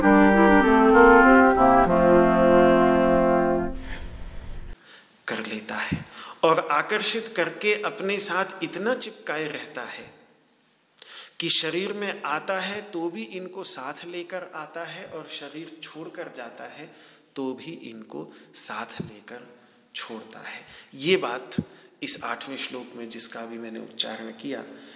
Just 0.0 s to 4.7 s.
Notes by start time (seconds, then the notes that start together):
0.00 G3 D4 G4 A#4
0.32 E4
0.48 D4
0.60 A3 C4 A4
0.92 A#3 F4
1.23 C4 G4
1.55 C3 A#3 E4
1.85 F3 A3 C4 F4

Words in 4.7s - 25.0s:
कर लेता है और आकर्षित करके अपने साथ इतना चिपकाए रहता है कि शरीर में आता है तो भी इनको साथ लेकर आता है और शरीर छोड़कर जाता है तो भी इनको साथ लेकर छोड़ता है। ये बात इस आठवें श्लोक में जिसका भी मैंने उच्चारण किया,